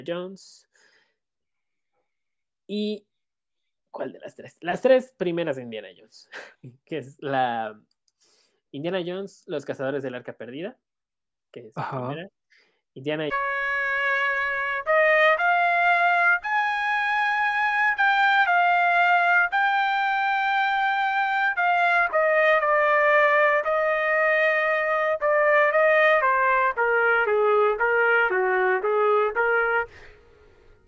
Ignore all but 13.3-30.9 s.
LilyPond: \new Staff \with { instrumentName = "trumpet" } { \time 4/4 \tempo 4 = 116 cis''2. dis''4 | f''2 gis''2~ | gis''4 g''4 f''2 | g''1 |
f''4 dis''4 d''2 | dis''2. d''4 | dis''4 c''4 ais'4 gis'4 | ais'4 fis'4 gis'4 ais'4 | }